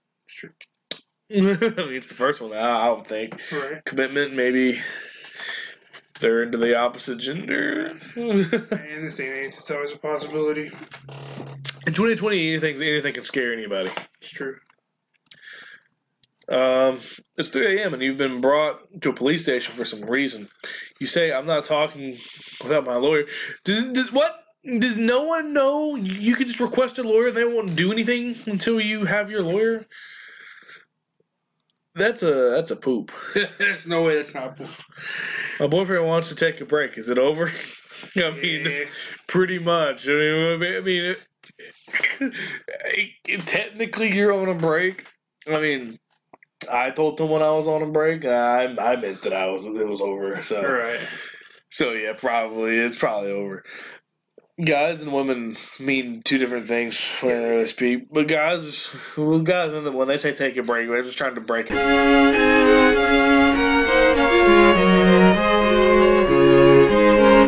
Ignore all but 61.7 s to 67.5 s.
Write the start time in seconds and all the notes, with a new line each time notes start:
61.70 C#4 G#4 F5
62.31 C4 D#4 G#5
62.66 F#5
62.93 C#4 F5
63.54 A#3 A#4 F#5
63.86 D#4 C5
64.13 C#4 C#5 F5
64.30 F4
64.46 G#3
64.74 F#3 A#4 D#5
65.05 C5
65.19 A#4
65.34 G#3 G#4 C5
65.65 F#4
65.99 C#5
66.26 C#3 F4 G#4
66.89 G#3 D#4 C5
67.17 C#4 A#4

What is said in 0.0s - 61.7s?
It's true. I mean, it's the first one, I don't think. Right. Commitment, maybe they're into the opposite gender. In this day and age, it's always a possibility. In 2020, anything anything can scare anybody. It's true. Um, it's 3 a.m. and you've been brought to a police station for some reason. You say, "I'm not talking without my lawyer." Does, does what? Does no one know you can just request a lawyer and they won't do anything until you have your lawyer? That's a that's a poop. There's no way that's not. Poop. My boyfriend wants to take a break. Is it over? I mean, Yeah. pretty much. I mean, I mean, it, technically you're on a break. I mean, I told them when I was on a break, I I meant that I was it was over. So Right. so yeah, probably it's probably over. Guys and women mean two different things when they speak. But guys, well, guys, when they say take a break, they're just trying to break